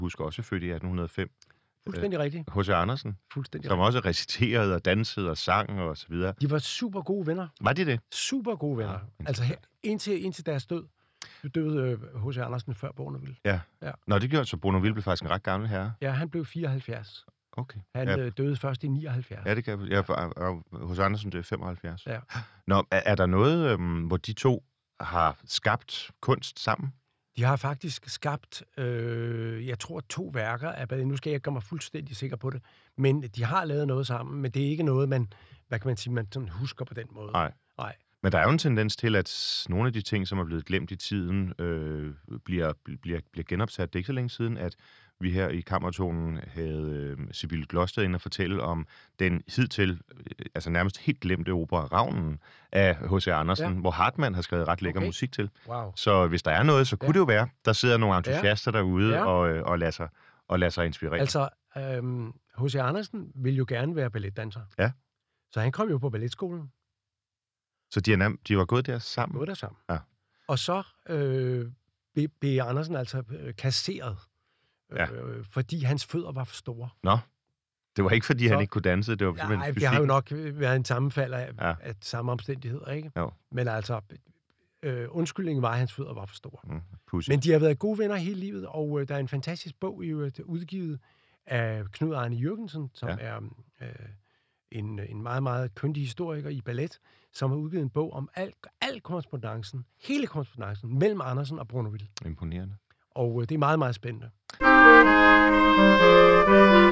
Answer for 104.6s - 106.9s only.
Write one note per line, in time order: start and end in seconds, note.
104.60 104.83 C4
104.60 105.98 D#4
104.60 105.04 G4
104.60 105.98 C5
104.83 105.04 A#3
105.04 105.74 G#3
105.04 105.51 G#4
105.52 106.45 C5
105.76 105.98 G3
105.98 106.45 F3
105.98 106.45 G#4
105.98 106.91 D5
106.45 106.91 G3
106.45 106.69 G4
106.45 106.91 B4
106.70 106.91 F4